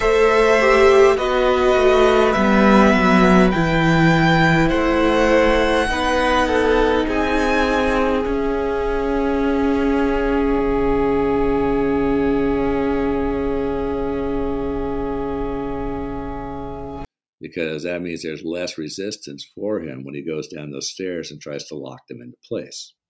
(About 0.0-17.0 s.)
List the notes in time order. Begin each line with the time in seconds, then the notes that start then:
0.00 A3 A4 C5 E5
0.60 G4
1.16 B3 F#4 B4 D#5
1.76 A3
2.32 G3 B3 E5
2.93 F#3
3.50 E3 E4 G5
4.68 A3 C5 F#5
5.87 B3 D#4 B4
6.47 A4
7.07 C4 G#4 G#5
8.24 C#4 E5
10.58 C#3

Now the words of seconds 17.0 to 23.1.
because that means there's less resistance for him when he goes down those stairs and tries to lock them into place.